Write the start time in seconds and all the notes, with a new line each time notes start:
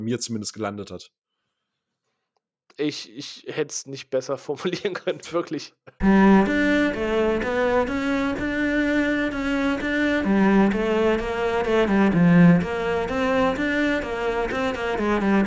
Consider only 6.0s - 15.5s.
6.02 G3
6.46 D4
6.94 A3
7.42 B3
7.87 C#4
8.39 D4
9.32 C#4
9.80 D4
10.24 G3
10.72 A3
11.19 A#3
11.65 A3
11.88 G3
12.13 F3
12.61 A#3
13.08 C4
13.56 D4
14.02 A#3
14.51 C4
14.74 A#3
14.98 G#3
15.21 G3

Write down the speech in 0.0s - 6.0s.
mir zumindest gelandet hat ich, ich hätte es nicht besser formulieren können, wirklich.